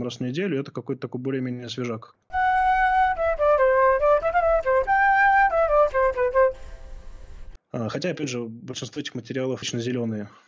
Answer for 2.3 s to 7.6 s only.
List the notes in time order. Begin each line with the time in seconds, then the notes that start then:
2.30 F#5
3.16 E5
3.38 D5
3.57 C5
3.99 D5
4.21 E5
4.33 F5
4.41 E5
4.64 C5
4.86 G5
5.50 E5
5.68 D5
5.92 C5
6.15 B4
6.32 C5